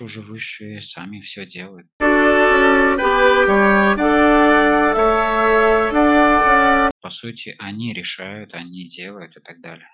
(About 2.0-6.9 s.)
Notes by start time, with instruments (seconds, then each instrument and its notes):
2.00 bassoon D4, clarinet F#4, oboe A4, flute D5
2.49 bassoon C#4
2.96 bassoon B3, clarinet G4, oboe B4, flute G5
3.46 bassoon G3, oboe C#5
3.95 bassoon D4, clarinet A4, oboe D5, flute F#5
4.93 bassoon A3, oboe C#5, flute E5
5.91 bassoon D4, oboe D5, flute F#5
6.45 bassoon C#4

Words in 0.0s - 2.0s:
уже высшие сами все делают.